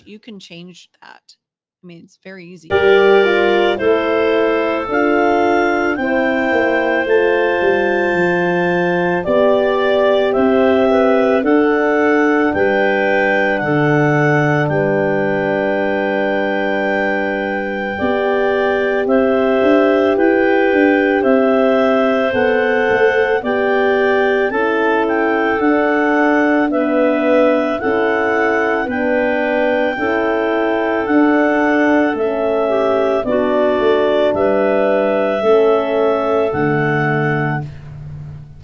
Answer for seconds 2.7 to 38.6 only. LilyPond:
<<
  \new Staff \with { instrumentName = "clarinet" } { \time 4/4 \tempo 4 = 55 d''4 c''4 f''4 g''4 | a''2 d''4 e''4 | fis''4 g''4 fis''4 g''4~ | g''2. e''4 |
g''4 e''4 fis''4 g''4 | a''8 g''8 fis''4 e''4 fis''4 | g''2 fis''4 e''4 | d''4 e''2 fis''4 | }
  \new Staff \with { instrumentName = "clarinet" } { \time 4/4 ais'4 a'2 c''4~ | c''2 d''4 c''8 b'8 | a'4 b'4 a'4 b'4~ | b'2 d''4 c''4 |
b'4 c''2 d''4 | a'2 b'4 a'4 | b'4 a'2~ a'8 g'8 | fis'4 b'4 a'2 | }
  \new Staff \with { instrumentName = "horn" } { \time 4/4 g'8 f'8 e'4 f'4 e'4 | f'2 g'2 | d'1~ | d'2 g'2~ |
g'2 a'4 g'4 | e'4 d'4 b4 e'4 | d'4 e'4 d'4 cis'4 | d'2 cis'4 a4 | }
  \new Staff \with { instrumentName = "tuba" } { \time 4/4 g4 a4 d'4 c'8 ais8 | a8 g8 f4 b4 c'4 | d'4 g4 d4 g4~ | g2 b4 c'8 d'8 |
e'8 d'8 c'4 b8 a8 b4 | cis'4 d'2 cis'4 | b4 cis'4 d'4 a4 | b8 a8 g4 a4 d4 | }
>>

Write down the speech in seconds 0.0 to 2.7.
good." You can change that. I mean, it's very easy.